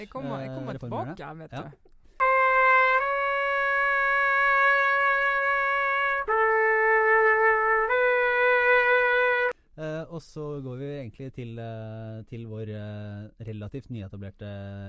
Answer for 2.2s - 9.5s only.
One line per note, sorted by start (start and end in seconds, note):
2.20 2.99 C5
2.99 6.24 C#5
6.28 7.88 A4
7.88 9.50 B4